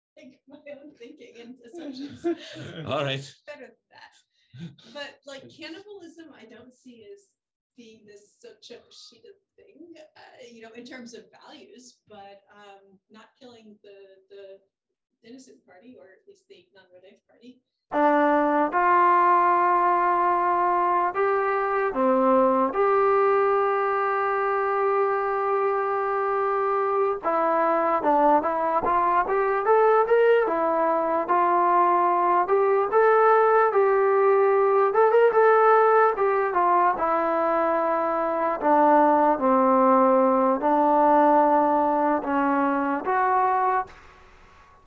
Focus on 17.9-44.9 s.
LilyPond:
\new Staff \with { instrumentName = "trombone" } { \time 4/4 \tempo 4 = 74 d'4 f'2. | g'4 c'4 g'2~ | g'2.~ g'8 e'8~ | e'8 d'8 e'8 f'8 g'8 a'8 ais'8 e'8~ |
e'8 f'4. g'8 a'4 g'8~ | g'4 a'16 ais'16 a'4 g'8 f'8 e'8~ | e'4. d'4 c'4. | d'2 cis'4 fis'4 | }